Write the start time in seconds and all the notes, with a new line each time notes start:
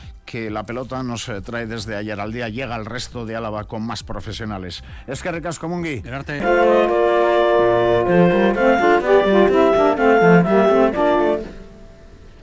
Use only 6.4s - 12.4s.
6.40 A3 F4 C5 F5
6.67 D#5
6.87 A#3 A#4 D5
7.59 A#2
8.05 F3 A4 C5
8.30 G3 A#4
8.53 A3 C4 C5 F5
8.79 D4 F4 A4
9.00 B3 G4 D5
9.24 G3 F4
9.48 C4 E4 E5
9.74 A#3 D4
9.96 A3 C4 A4 F5
10.19 F3 A3
10.42 G3 A#3 G4 E5
10.69 A3 C4
10.92 A#3 D4 F4 D5
11.18 A3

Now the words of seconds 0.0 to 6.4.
que la pelota nos eh, trae desde ayer al día llega al resto de Álava con más profesionales. Es que recasco Mungui.